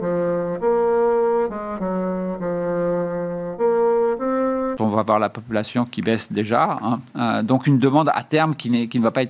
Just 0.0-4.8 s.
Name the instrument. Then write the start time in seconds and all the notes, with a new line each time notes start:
bassoon
0.00 F3
0.60 A#3
1.49 G#3
1.79 F#3
2.39 F3
3.57 A#3
4.18 C4